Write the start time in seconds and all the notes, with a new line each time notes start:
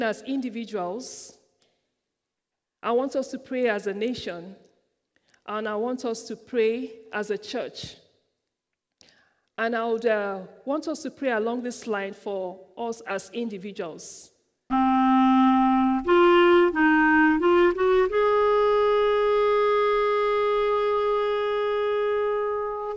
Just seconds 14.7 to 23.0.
14.70 C4
16.05 F4
16.72 D#4
17.39 F4
17.74 F#4
18.09 G#4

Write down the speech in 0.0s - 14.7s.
as individuals. I want us to pray as a nation. And I want us to pray as a church. And I would uh, want us to pray along this line for us as individuals